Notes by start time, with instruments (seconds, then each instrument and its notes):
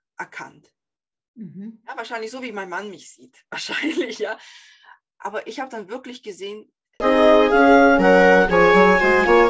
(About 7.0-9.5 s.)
7.00 bassoon C4, horn D#4, viola G#4, clarinet D#5
7.50 horn C#4, bassoon C#4, clarinet F5
7.98 bassoon F#3, viola A#4, clarinet F#5
8.47 bassoon F3, horn G#4, viola C#5, clarinet G#5
8.73 bassoon F#3
9.00 bassoon G#3, horn F#4, viola C5
9.24 bassoon A#3, horn F4, viola C#5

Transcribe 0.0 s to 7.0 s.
erkannt. Mhm. Ja, wahrscheinlich so, wie mein Mann mich sieht. Wahrscheinlich, ja. Aber ich habe dann wirklich gesehen,